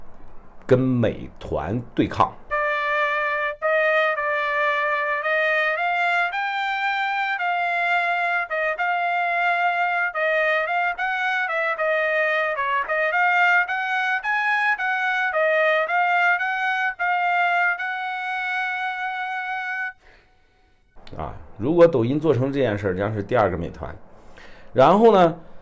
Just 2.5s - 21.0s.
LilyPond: \new Staff \with { instrumentName = "trumpet" } { \time 4/4 \tempo 4 = 110 d''2 dis''4 d''4~ | d''4 dis''4 f''4 g''4~ | g''4 f''2 dis''8 f''8~ | f''2 dis''4 f''8 fis''8~ |
fis''8 e''8 dis''4. cis''8 dis''8 f''8~ | f''8 fis''4 gis''4 fis''4 dis''8~ | dis''8 f''4 fis''4 f''4. | fis''1 | }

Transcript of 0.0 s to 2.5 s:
跟美团对抗